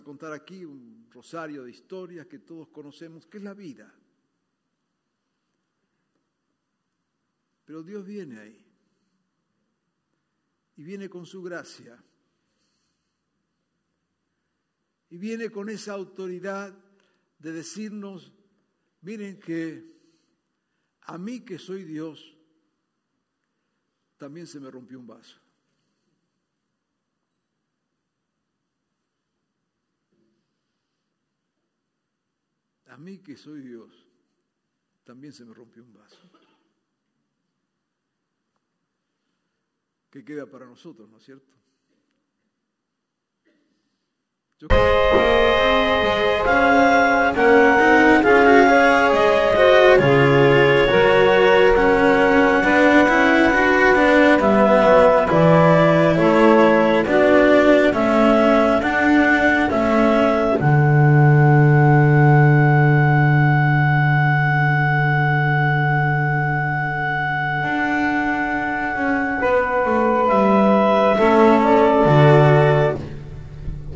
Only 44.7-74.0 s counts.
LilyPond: <<
  \new Staff \with { instrumentName = "clarinet" } { \time 4/4 \tempo 4 = 68 dis''2 f''4 fis''4 | f''4 dis''4 cis''2 | fis''2. e''4 | d''4 cis''4 d''4 e''4 |
fis''4 e''4 fis''2~ | fis''1~ | fis''1~ | fis''4 e''4. d''4. | }
  \new Staff \with { instrumentName = "saxophone" } { \time 4/4 c''2. ais'4 | gis'8 cis''4 c''8 gis'4 ais'4~ | ais'4 b'2.~ | b'4 a'4 fis'4 a'4~ |
a'1~ | a'1~ | a'1 | b'2 a'2 | }
  \new Staff \with { instrumentName = "cello" } { \time 4/4 gis'2. cis'8 dis'8 | f'16 fis'16 gis'4 fis'8 f'4 fis'4 | cis'4 d'8 e'8 fis'8 d'8 b4 | e'2 d'4 cis'4 |
d'4 cis'4 d'2~ | d'1~ | d'1~ | d'2 cis'4 fis'4 | }
  \new Staff \with { instrumentName = "double bass" } { \time 4/4 gis8 ais8 c'8 gis8 cis'4 ais8 c'8 | cis'4 gis4 cis4 fis4~ | fis4 b8 cis'8 d'8 b8 g8 fis8 | e4 a4 b4 a4 |
d'4 a4 d2~ | d1~ | d2 d'4. cis'8 | b8 a8 g4 a4 d4 | }
>>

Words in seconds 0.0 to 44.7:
contar aquí un rosario de historias que todos conocemos, que es la vida. Pero Dios viene ahí. Y viene con su gracia y viene con esa autoridad de decirnos, miren que a mí que soy Dios, también se me rompió un vaso. A mí que soy Dios, también se me rompió un vaso. ¿Qué queda para nosotros, no es cierto? Yo